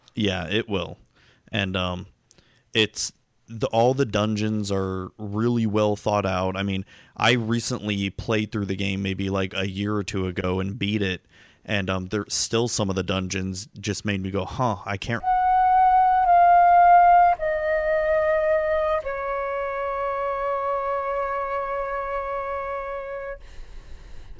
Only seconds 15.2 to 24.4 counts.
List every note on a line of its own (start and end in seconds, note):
15.20 16.26 F#5
16.26 17.35 F5
17.38 19.02 D#5
19.03 23.39 C#5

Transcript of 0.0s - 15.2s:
Yeah, it will. And um it's the all the dungeons are really well thought out. I mean, I recently played through the game maybe like a year or two ago and beat it and um there's still some of the dungeons just made me go, "Huh, I can't